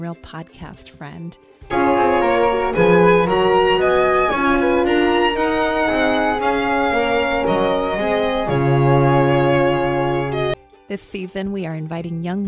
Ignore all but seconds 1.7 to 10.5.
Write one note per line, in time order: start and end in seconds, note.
1.70 1.96 C#4
1.70 2.49 F4
1.70 2.21 G#4
1.70 2.74 C#5
1.96 2.22 C4
2.21 2.74 A#3
2.21 2.73 A#4
2.50 2.73 F#4
2.73 3.27 F3
2.73 3.25 G#4
2.73 3.26 B4
2.73 3.26 G#5
3.26 3.77 F#3
3.26 4.31 F#4
3.26 3.78 A#4
3.26 3.81 A#5
3.77 4.29 B3
3.77 4.30 D#5
3.77 4.85 G#5
4.30 4.84 C#4
4.30 5.33 F4
4.30 4.56 C#5
4.59 4.86 B4
4.84 5.35 D4
4.84 5.87 A#4
4.84 5.36 A#5
5.33 6.37 D#4
5.33 5.87 D#4
5.33 6.40 F#5
5.87 6.40 C4
5.87 6.92 G#4
6.39 7.96 C#4
6.39 6.91 C#4
6.39 7.46 F5
6.91 7.43 A#3
6.91 7.97 A#4
7.46 7.97 F#3
7.46 8.49 D#5
7.97 8.48 G#3
7.97 8.46 C4
7.97 10.54 G#4
8.46 10.54 C#3
8.46 10.29 F4
8.46 10.31 C#5
10.29 10.54 F#4
10.29 10.54 D#5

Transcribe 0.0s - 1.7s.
Real podcast, friend.